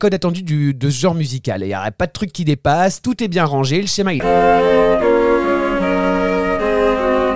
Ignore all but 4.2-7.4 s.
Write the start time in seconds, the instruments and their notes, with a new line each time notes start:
4.20 bassoon F3, cello C4, violin A4, flute F5
4.63 flute D#5
4.99 bassoon A#3, cello C#4, violin F4, flute C#5
5.43 bassoon G#3
5.77 bassoon F#3, violin A#4, flute D#5
6.58 bassoon G#3, cello C4, violin G#4
6.99 violin F#4